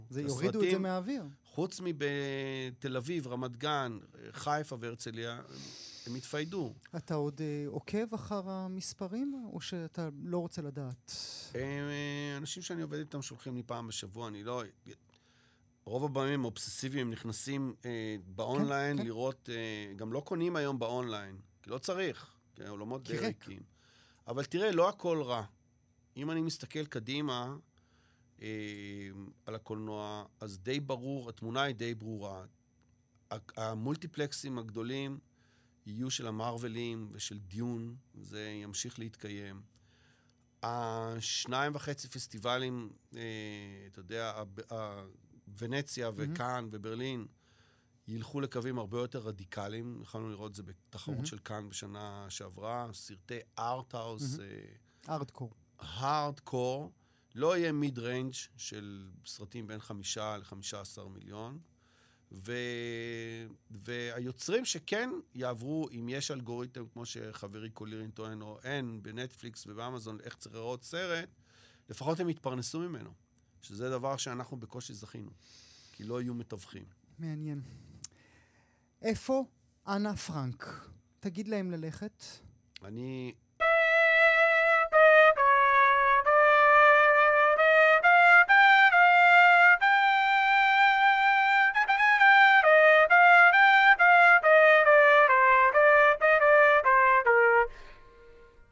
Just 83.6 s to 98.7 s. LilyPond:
\new Staff \with { instrumentName = "trumpet" } { \time 4/4 \tempo 4 = 136 e''2. dis''4 | cis''2 d''2~ | d''4 dis''4 f''4 g''4 | f''2 g''2~ |
g''2~ g''8 gis''16 g''16 gis''8 g''8~ | g''8 dis''4 f''4 g''4 f''8~ | f''8 dis''4 d''4 c''4 d''8~ | d''8 dis''8 d''4 c''4 ais'4 | }